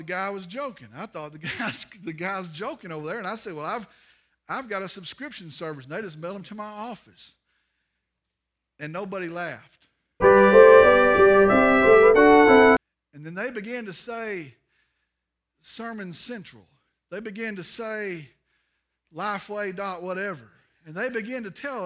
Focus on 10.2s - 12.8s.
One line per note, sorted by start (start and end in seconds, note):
10.20 10.51 G3
10.20 12.14 G4
10.20 10.52 B4
10.20 11.48 D5
10.51 10.83 A3
10.51 10.83 C5
10.83 11.16 B3
10.83 11.80 D5
11.17 11.49 G3
11.48 11.83 C4
11.48 12.13 E5
11.81 12.14 A3
11.81 11.97 C5
12.01 12.14 B4
12.14 12.46 D4
12.14 12.47 F#4
12.14 12.77 A4
12.14 12.77 F#5
12.47 12.77 C4
12.47 12.77 E4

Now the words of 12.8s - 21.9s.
And then they began to say, Sermon Central. They began to say, Lifeway dot whatever. And they began to tell